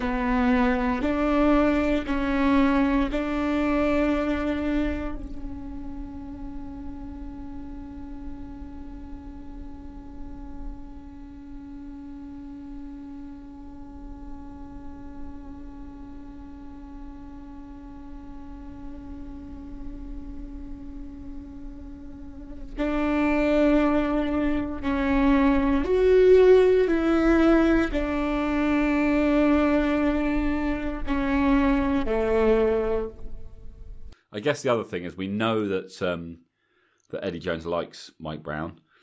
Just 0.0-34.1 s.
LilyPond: \new Staff \with { instrumentName = "viola" } { \time 4/4 \tempo 4 = 58 b4 d'4 cis'4 d'4~ | d'4 cis'2.~ | cis'1~ | cis'1~ |
cis'1~ | cis'2 d'2 | cis'4 fis'4 e'4 d'4~ | d'2 cis'4 a4 | }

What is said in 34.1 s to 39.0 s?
I guess the other thing is we know that um, that Eddie Jones likes Mike Brown,